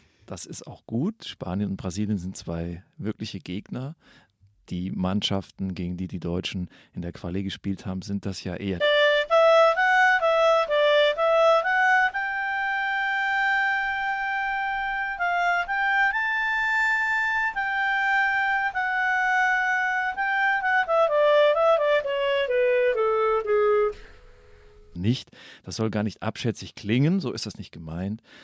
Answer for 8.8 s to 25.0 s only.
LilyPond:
\new Staff \with { instrumentName = "clarinet" } { \time 4/4 \tempo 4 = 127 d''4 e''4 fis''4 e''4 | d''4 e''4 fis''4 g''4~ | g''1~ | g''4. f''4 g''4 a''8~ |
a''2~ a''8 g''4.~ | g''4 fis''2. | g''4 fis''8 e''8 d''4 e''8 d''8 | cis''4 b'4 a'4 gis'4 | }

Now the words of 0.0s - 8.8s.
Das ist auch gut. Spanien und Brasilien sind zwei wirkliche Gegner. Die Mannschaften, gegen die die Deutschen in der Quali gespielt haben, sind das ja eher